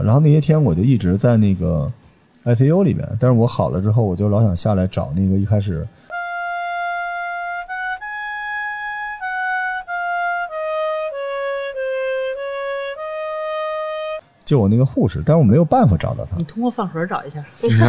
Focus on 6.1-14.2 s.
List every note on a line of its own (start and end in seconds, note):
6.10 7.66 F5
7.67 7.98 F#5
7.99 9.20 G#5
9.20 9.82 F#5
9.87 10.48 F5
10.48 11.11 D#5
11.11 11.73 C#5
11.74 12.35 C5
12.35 12.96 C#5
12.96 14.19 D#5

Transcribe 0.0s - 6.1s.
然后那些天我就一直在那个 ICU 里面，但是我好了之后，我就老想下来找那个一开始